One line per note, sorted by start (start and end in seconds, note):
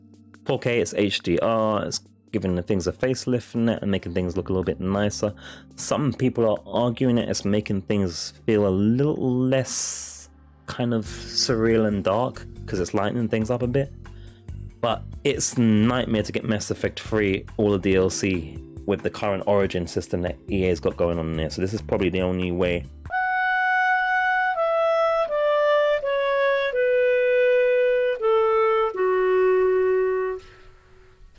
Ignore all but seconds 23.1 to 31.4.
23.10 24.55 F#5
24.55 25.27 E5
25.28 26.00 D5
26.01 26.72 C#5
26.72 28.17 B4
28.19 28.92 A4
28.94 30.38 F#4